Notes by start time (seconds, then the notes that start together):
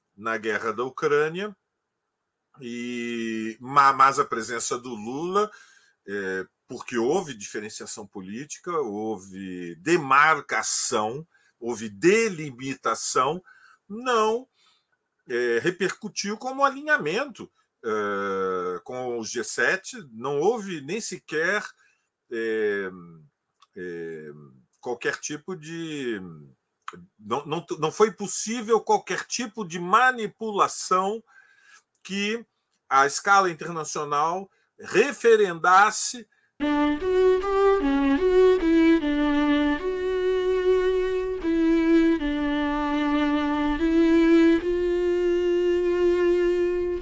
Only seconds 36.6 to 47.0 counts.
36.60 D4
37.01 F#4
37.42 G4
37.80 C#4
38.17 F#4
38.61 E4
39.00 D4
39.79 F#4
41.43 E4
42.19 D4
43.79 E4
44.61 F4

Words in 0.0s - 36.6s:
na guerra da Ucrânia, e mas a presença do Lula, é, porque houve diferenciação política, houve demarcação, houve delimitação, não é, repercutiu como alinhamento é, com o G7, não houve nem sequer é, é, qualquer tipo de. Não, não, não foi possível qualquer tipo de manipulação que a escala internacional referendasse